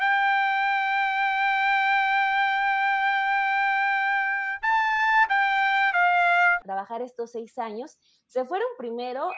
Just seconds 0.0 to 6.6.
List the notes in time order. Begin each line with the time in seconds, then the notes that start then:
0.00 G5
4.62 A5
5.29 G5
5.93 F5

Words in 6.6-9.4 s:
trabajar estos seis años, se fueron primero